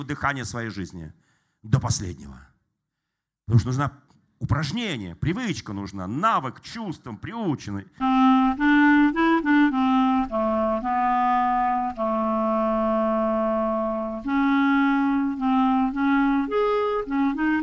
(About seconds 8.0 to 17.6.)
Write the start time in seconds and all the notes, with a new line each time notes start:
8.00 C4
8.57 D4
9.13 E4
9.42 D4
9.70 C4
10.29 A3
10.81 B3
11.95 A3
14.24 C#4
15.37 C4
15.92 C#4
16.48 G#4
17.06 C#4
17.34 D#4